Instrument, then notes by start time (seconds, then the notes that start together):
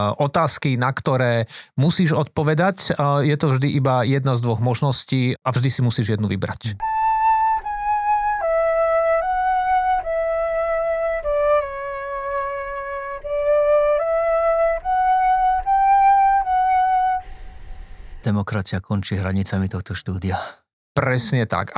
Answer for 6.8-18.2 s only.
flute
6.80 A5
7.63 G#5
8.41 E5
9.21 F#5
10.03 E5
11.23 D5
11.60 C#5
13.23 D5
13.99 E5
14.82 F#5
15.65 G5
16.42 F#5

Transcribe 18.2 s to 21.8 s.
Demokracia končí hranicami tohto štúdia. Presne tak.